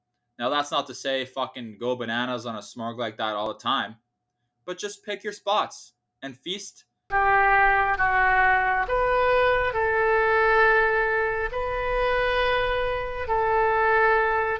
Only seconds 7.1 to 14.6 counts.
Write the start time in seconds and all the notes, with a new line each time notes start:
7.10 G4
7.97 F#4
8.88 B4
9.73 A4
11.52 B4
13.27 A4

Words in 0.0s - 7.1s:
Now, that's not to say fucking go bananas on a smorg like that all the time, but just pick your spots and feast